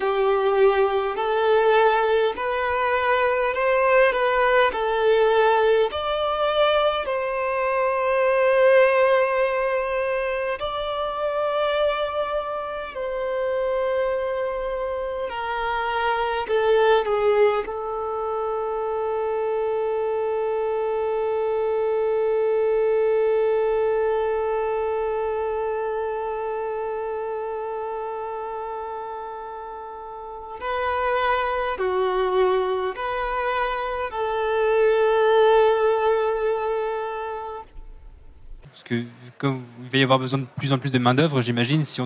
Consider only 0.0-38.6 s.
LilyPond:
\new Staff \with { instrumentName = "violin" } { \time 4/4 \tempo 4 = 51 g'4 a'4 b'4 c''8 b'8 | a'4 d''4 c''2~ | c''4 d''2 c''4~ | c''4 ais'4 a'8 gis'8 a'4~ |
a'1~ | a'1~ | a'2 b'4 fis'4 | b'4 a'2. | }